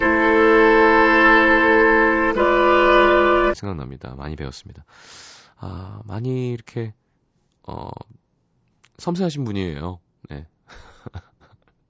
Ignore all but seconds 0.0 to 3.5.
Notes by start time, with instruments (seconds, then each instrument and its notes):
0.00 bassoon A3, clarinet E4, oboe A4, flute C5
2.34 bassoon G#3, clarinet F4, oboe B4, flute D5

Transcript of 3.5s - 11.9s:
생각납니다. 많이 배웠습니다. 아, 많이 이렇게, 어, 섬세하신 분이에요. 네.